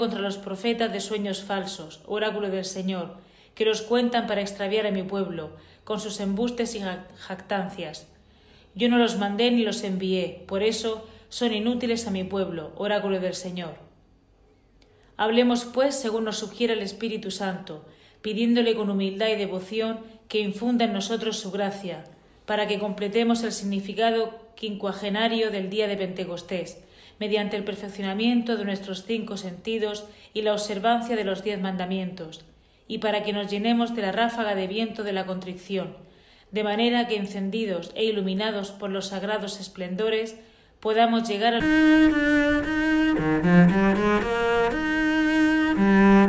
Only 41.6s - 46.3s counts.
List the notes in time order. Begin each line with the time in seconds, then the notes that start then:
41.60 D#4
42.11 D4
42.64 D#4
43.18 D#3
43.43 F3
43.70 G3
43.95 G#3
44.21 A#3
44.71 D#4
45.76 G3